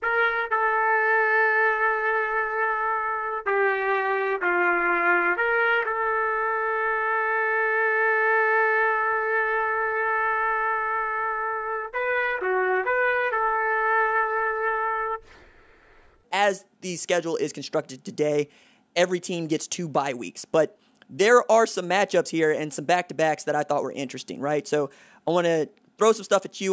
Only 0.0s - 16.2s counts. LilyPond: \new Staff \with { instrumentName = "trumpet" } { \time 4/4 \tempo 4 = 126 ais'4 a'2.~ | a'2.~ a'16 g'8.~ | g'4~ g'16 f'2 ais'8.~ | ais'16 a'2.~ a'8.~ |
a'1~ | a'1~ | a'4 b'4 fis'4 b'4 | a'1 | }